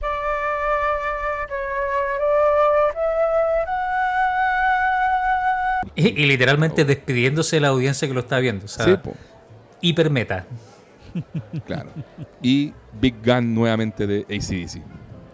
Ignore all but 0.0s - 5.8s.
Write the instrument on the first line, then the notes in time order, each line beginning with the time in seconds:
flute
0.01 D5
1.48 C#5
2.19 D5
2.93 E5
3.65 F#5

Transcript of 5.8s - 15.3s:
Y, y literalmente Oh. despidiéndose de la audiencia que lo está viendo. O sea, Sí, hipermeta. claro. Y Big Gun nuevamente de ACDC.